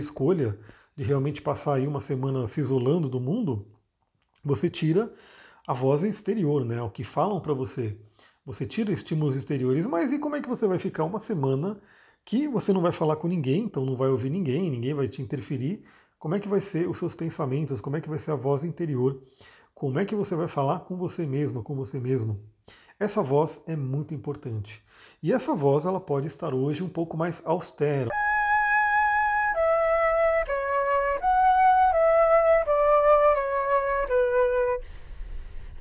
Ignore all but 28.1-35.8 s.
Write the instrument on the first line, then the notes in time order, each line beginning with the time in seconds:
flute
28.10 G#5
29.54 E5
30.47 C#5
31.20 F#5
31.92 E5
32.66 D5
33.34 C#5
34.08 B4